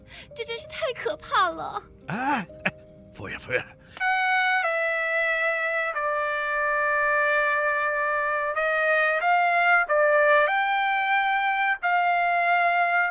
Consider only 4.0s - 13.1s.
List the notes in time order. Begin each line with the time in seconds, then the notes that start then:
4.00 F#5
4.63 E5
5.94 D5
8.55 D#5
9.21 F5
9.88 D5
10.47 G5
11.82 F5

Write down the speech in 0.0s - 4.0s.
这真是太可怕了！哎哎，夫人夫人，